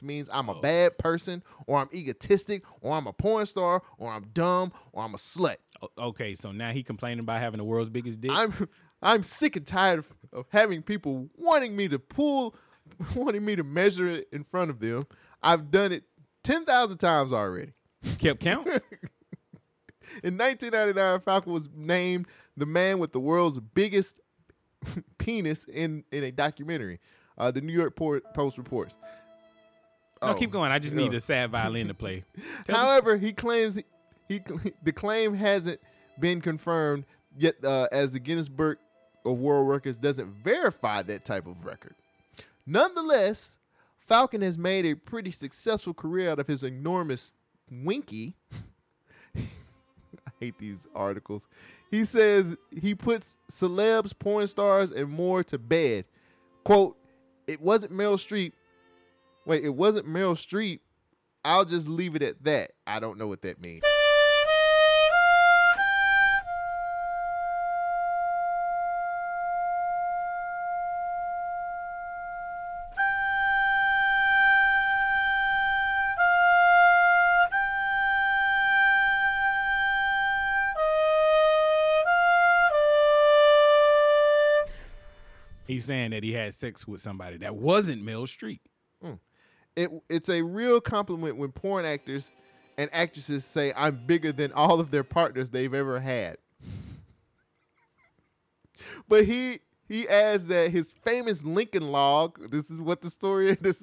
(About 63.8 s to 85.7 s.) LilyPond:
\new Staff \with { instrumentName = "clarinet" } { \time 4/4 \tempo 4 = 92 d''4 dis''4 f''4 g''4 | f''1~ | f''1~ | f''2 g''2~ |
g''2. f''4~ | f''4 g''2.~ | g''2 dis''2 | f''4 d''2. | }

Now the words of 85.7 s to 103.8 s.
He's saying that he had sex with somebody that wasn't Mel Street. Hmm. it, it's a real compliment when porn actors and actresses say I'm bigger than all of their partners they've ever had. but he he adds that his famous Lincoln log, this is what the story, this